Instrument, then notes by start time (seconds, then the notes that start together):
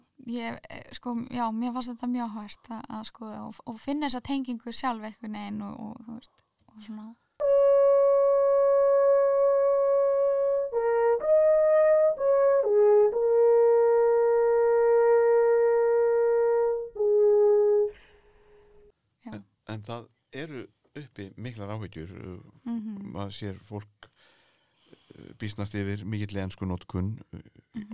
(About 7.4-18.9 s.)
horn
7.40 C#5
10.72 A#4
11.20 D#5
12.17 C#5
12.63 G#4
13.12 A#4
16.95 G#4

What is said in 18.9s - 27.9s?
en, en það eru uppi miklar áhyggjur Mhm. maður sér fólk uh, býsnast yfir mikill ensku notkun Mhm.